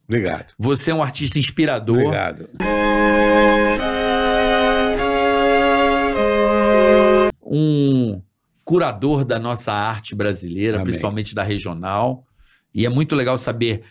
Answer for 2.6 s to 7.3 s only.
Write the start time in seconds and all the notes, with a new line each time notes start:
2.60 G#3 D#4 C5 G#5
3.76 C4 G#4 D#5 F#5
4.97 C#4 C#5 F5
6.12 G#3 C5 D#5
6.72 F#4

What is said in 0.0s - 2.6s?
Obrigado. Você é um artista inspirador, Obrigado.